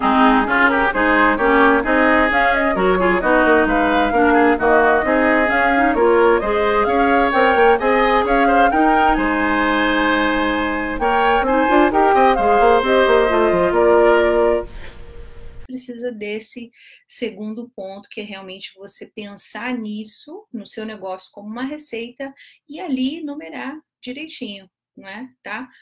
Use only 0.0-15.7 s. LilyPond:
<<
  \new Staff \with { instrumentName = "flute" } { \time 4/4 \tempo 4 = 131 gis'4. ais'8 c''4 cis''4 | dis''4 f''8 dis''8 cis''4 dis''4 | f''2 dis''2 | f''4 cis''4 dis''4 f''4 |
g''4 gis''4 f''4 g''4 | gis''1 | g''4 gis''4 g''4 f''4 | dis''2 d''2 | }
  \new Staff \with { instrumentName = "oboe" } { \time 4/4 dis'4 f'8 g'8 gis'4 g'4 | gis'2 ais'8 gis'8 fis'4 | b'4 ais'8 gis'8 fis'4 gis'4~ | gis'4 ais'4 c''4 cis''4~ |
cis''4 dis''4 cis''8 c''8 ais'4 | c''1 | cis''4 c''4 ais'8 dis''8 c''4~ | c''2 ais'2 | }
  \new Staff \with { instrumentName = "clarinet" } { \time 4/4 c'4 cis'4 dis'4 cis'4 | dis'4 cis'4 fis'8 f'8 dis'4~ | dis'4 d'4 ais4 dis'4 | cis'8 dis'8 f'4 gis'2 |
ais'4 gis'2 dis'4~ | dis'1 | ais'4 dis'8 f'8 g'4 gis'4 | g'4 f'2. | }
  \new Staff \with { instrumentName = "bassoon" } { \time 4/4 gis4 cis4 gis4 ais4 | c'4 cis'4 fis4 b8 ais8 | gis4 ais4 dis4 c'4 | cis'4 ais4 gis4 cis'4 |
c'8 ais8 c'4 cis'4 dis'4 | gis1 | ais4 c'8 d'8 dis'8 c'8 gis8 ais8 | c'8 ais8 a8 f8 ais2 | }
>>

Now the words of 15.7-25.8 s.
precisa desse segundo ponto, que é realmente você pensar nisso, no seu negócio, como uma receita e ali numerar direitinho. Não é? Tá?